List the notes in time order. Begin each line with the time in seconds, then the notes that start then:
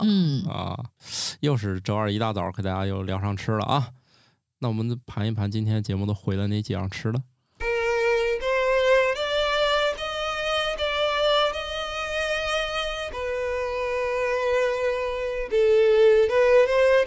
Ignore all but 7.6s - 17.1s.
7.60 A#4
8.41 C5
9.15 D5
9.97 D#5
10.78 D5
11.53 D#5
13.12 B4
15.51 A4
16.29 B4
16.66 C5